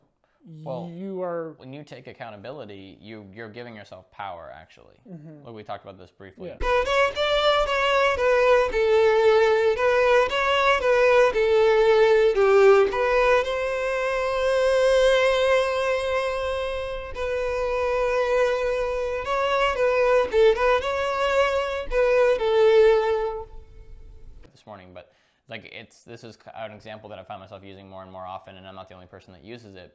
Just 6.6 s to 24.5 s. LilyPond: \new Staff \with { instrumentName = "violin" } { \time 4/4 \tempo 4 = 114 b'8 cis''8 d''4 cis''4 b'4 | a'2 b'4 cis''4 | b'4 a'2 g'4 | b'4 c''2.~ |
c''1 | b'1 | cis''4 b'4 a'8 b'8 cis''4~ | cis''4 b'4 a'2 | }